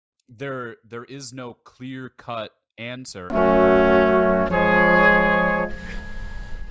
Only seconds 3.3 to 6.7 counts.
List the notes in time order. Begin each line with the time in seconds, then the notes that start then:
3.30 F#2 A3 C#4 F#4
4.49 F3 G#3 G#4 C#5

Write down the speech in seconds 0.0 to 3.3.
there there is no clear cut answer.